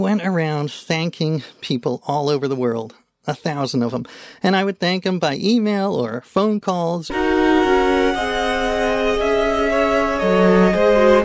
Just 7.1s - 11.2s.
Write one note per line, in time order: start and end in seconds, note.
7.10 7.63 D#4
7.10 8.15 F#4
7.10 8.13 A#4
7.10 9.19 F#5
7.63 8.15 C#4
8.14 9.18 C4
8.14 10.19 G#4
8.14 9.69 D#5
9.18 10.21 C#4
9.18 10.18 E5
9.70 10.73 C#5
10.18 10.73 F#3
10.18 10.70 A4
10.18 11.22 D#5
10.70 11.25 G#3
10.70 10.95 G#4
10.70 11.25 C5
10.95 11.21 F#4